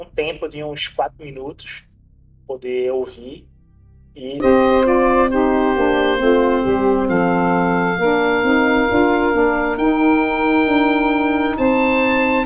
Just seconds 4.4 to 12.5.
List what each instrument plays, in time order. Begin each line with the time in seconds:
4.40 tuba C4, saxophone G4 C5, oboe D#5
4.83 saxophone F4, oboe D5
5.29 saxophone D#4 G4, oboe C5
5.75 tuba A#3, saxophone D4
6.17 tuba A3, saxophone C4 F4
6.61 tuba G3, saxophone G4
7.08 tuba F3, saxophone A4, oboe F5
7.98 tuba A#3, saxophone D4 A#4
8.43 tuba C4, saxophone D#4
8.89 tuba D4, saxophone F4
9.33 tuba A#3, saxophone D4
9.77 tuba D#4, saxophone D#4, oboe G5
10.66 tuba D4
11.57 tuba C4, saxophone C5, oboe A5